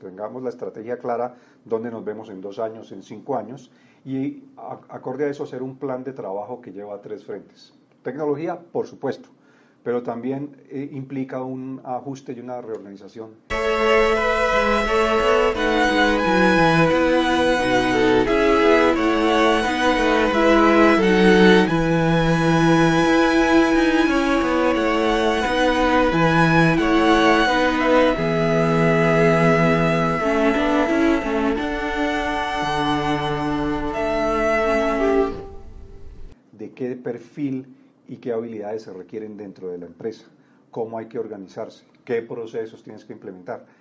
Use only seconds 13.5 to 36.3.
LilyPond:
<<
  \new Staff \with { instrumentName = "violin" } { \time 4/4 \tempo 4 = 88 e''2. fis''4 | gis''4 fis''2 e''4 | fis''2 e''4 fis''4 | gis''1~ |
gis''8 fis''2 gis''4 fis''8~ | fis''4 e''2.~ | e''2~ e''8 fis''4.~ | fis''2 e''2 | }
  \new Staff \with { instrumentName = "violin" } { \time 4/4 cis''4 b'4 cis''4 b'4~ | b'2~ b'8 a'8 gis'4 | cis''4 b'2 a'4 | b'2.~ b'8 cis''8~ |
cis''4. b'2 cis''8~ | cis''8 b'4 gis'2~ gis'8~ | gis'8 a'2.~ a'8~ | a'2.~ a'8 g'8 | }
  \new Staff \with { instrumentName = "viola" } { \time 4/4 a'4 b'4 a'4 dis'4 | e'2 dis'4 e'4~ | e'4 dis'4 e'4 dis'4 | e'1~ |
e'4. dis'4 e'4.~ | e'8 dis'4 b2~ b8~ | b8 cis'8 d'8 e'8 cis'8 d'4.~ | d'2. cis'4 | }
  \new Staff \with { instrumentName = "cello" } { \time 4/4 a4. gis8 a8 b8 a8 gis8 | fis8 e8 b4 b,4 cis'8 b8 | a4 b8 a8 gis4 fis4 | e2 e'4 dis'8 cis'8 |
b8 a4 b4 e4 a8~ | a8 b4 e2~ e8~ | e8 a8 b8 cis'8 a8 d'4. | d2 a2 | }
>>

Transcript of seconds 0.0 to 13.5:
Tengamos la estrategia clara, dónde nos vemos en dos años, en cinco años, y acorde a eso hacer un plan de trabajo que lleva tres frentes. Tecnología, por supuesto, pero también eh, implica un ajuste y una reorganización